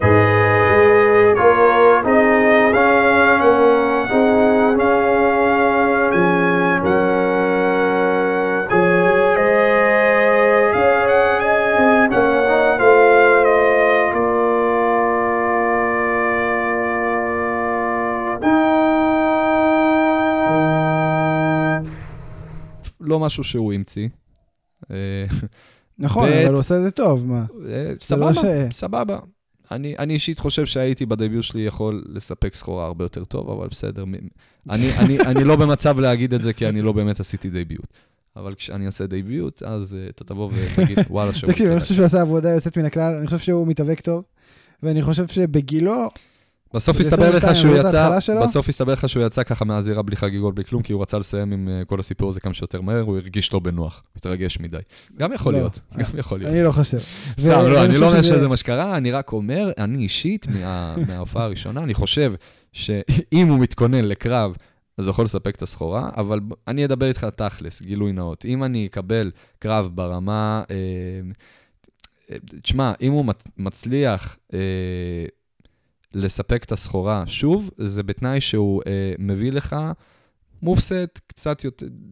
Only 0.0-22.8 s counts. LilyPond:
<<
  \new Staff \with { instrumentName = "trumpet" } { \time 4/4 \tempo 4 = 88 dis''2 cis''4 dis''4 | f''4 fis''2 f''4~ | f''4 gis''4 fis''2~ | fis''8. gis''4 dis''2 f''16~ |
f''16 fis''8 gis''4 fis''4 f''4 dis''16~ | dis''8. d''2.~ d''16~ | d''2. g''4~ | g''1 | }
  \new Staff \with { instrumentName = "horn" } { \time 4/4 b'2 ais'4 gis'4~ | gis'4 ais'4 gis'2~ | gis'2 ais'2~ | ais'8. cis''4 c''2 cis''16~ |
cis''8. dis''4 cis''4 c''4~ c''16~ | c''8. ais'2.~ ais'16~ | ais'1~ | ais'1 | }
  \new Staff \with { instrumentName = "trombone" } { \time 4/4 gis'2 f'4 dis'4 | cis'2 dis'4 cis'4~ | cis'1~ | cis'8. gis'2.~ gis'16~ |
gis'4.~ gis'16 cis'8 dis'8 f'4~ f'16~ | f'1~ | f'2. dis'4~ | dis'1 | }
  \new Staff \with { instrumentName = "tuba" } { \time 4/4 gis,4 gis4 ais4 c'4 | cis'4 ais4 c'4 cis'4~ | cis'4 f4 fis2~ | fis8. f8 fis8 gis2 cis'16~ |
cis'4~ cis'16 c'8 ais4 a4~ a16~ | a8. ais2.~ ais16~ | ais2. dis'4~ | dis'2 dis2 | }
>>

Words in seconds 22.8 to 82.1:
לא משהו שהוא המציא. אה, נכון, אבל הוא עושה את זה טוב, מה? אה, סבבה, סבבה. אני, אני אישית חושב שהייתי בדביוט שלי יכול לספק סחורה הרבה יותר טוב, אבל בסדר. אני, אני, אני לא במצב להגיד את זה, כי אני לא באמת עשיתי דביוט. אבל כשאני אעשה דביוט, אז uh, אתה תבוא ותגיד, וואלה, שהוא... תקשיב, אני חושב שהוא עשה עבודה יוצאת מן הכלל, אני חושב שהוא מתאבק טוב, ואני חושב שבגילו, בסוף הסתבר לך שהוא יצא, בסוף הסתבר לך שהוא יצא ככה מהזירה בלי חגיגות, בלי כלום, כי הוא רצה לסיים עם אה, כל הסיפור הזה כמה שיותר מהר, הוא הרגיש לא בנוח, התרגש מדי. גם יכול לא. להיות, גם יכול להיות. אני לא חושב. סתם, לא, אני לא אומר שזה מה שקרה, אני רק אומר, אני אישית, מההופעה הראשונה, אני חושב שאם הוא מתכונן לקרב, אז הוא יכול לספק את הסחורה, אבל אני אדבר איתך תכלס, גילוי נאות. אם אני אקבל קרב ברמה... אה, אה, תשמע, אם הוא מצליח לספק את הסחורה. שוב, זה בתנאי שהוא אה, מביא לך moveset קצת, יותר,